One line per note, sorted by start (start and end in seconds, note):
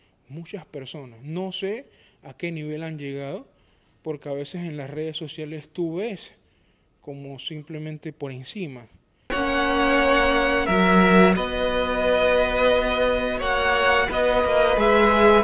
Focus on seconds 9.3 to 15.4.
9.30 10.67 A#3
9.30 10.69 C#4
9.30 10.65 C#5
9.30 10.66 F#5
10.65 11.35 F#3
10.65 14.76 F#4
10.65 11.33 A#4
10.65 11.34 E5
11.35 13.40 B3
11.35 13.38 B4
11.35 13.40 D#5
13.38 14.08 A#3
13.38 14.06 C#5
13.38 14.09 F#5
14.08 14.44 B3
14.08 15.44 B4
14.08 14.79 D#5
14.44 14.76 A#3
14.76 15.44 G#3
14.76 15.44 G#4
14.76 15.44 E5